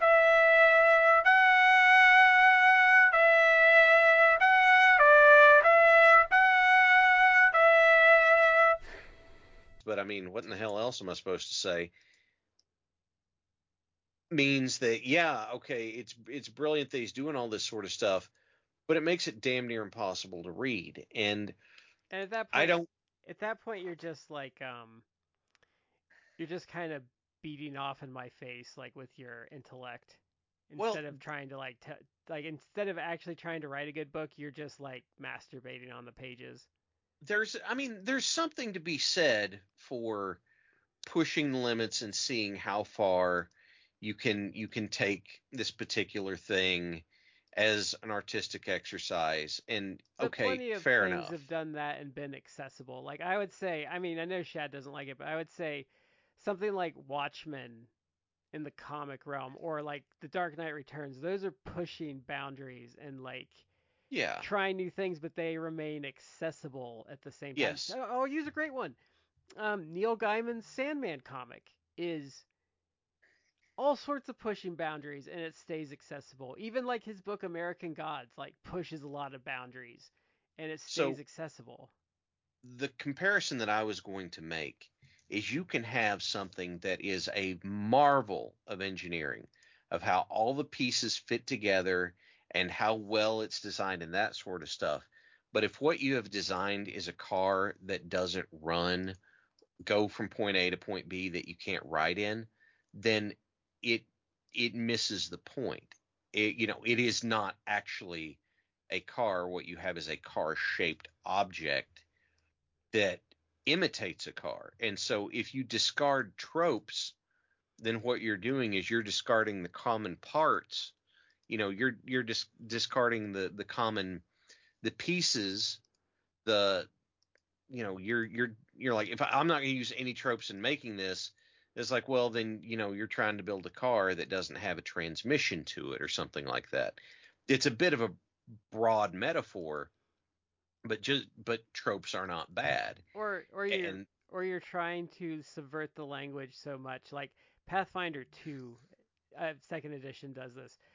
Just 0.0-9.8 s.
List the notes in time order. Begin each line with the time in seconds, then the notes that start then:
0.00 E5
1.24 F#5
3.12 E5
4.40 F#5
4.99 D5
5.63 E5
6.31 F#5
7.52 E5